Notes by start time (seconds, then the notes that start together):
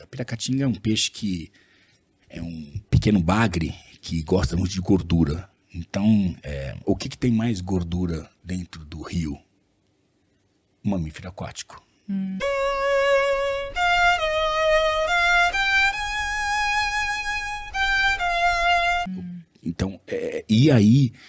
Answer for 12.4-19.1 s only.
12.40 C#5
13.75 F5
14.18 D#5
15.07 F5
15.52 G5
15.92 G#5
17.73 G5
18.18 F5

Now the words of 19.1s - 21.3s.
Então, é, e aí